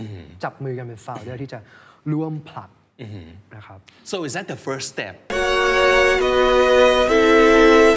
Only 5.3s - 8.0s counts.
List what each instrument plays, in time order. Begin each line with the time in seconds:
5.30 cello A#3, viola F#4, violin C#5 F#5
6.18 cello B3, violin B4 D#5
7.07 cello C4, viola E4, violin A4 E5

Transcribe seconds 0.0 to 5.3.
จับมือกันเป็น founder ที่จะ ร่วมผลักนะครับ So is that the first step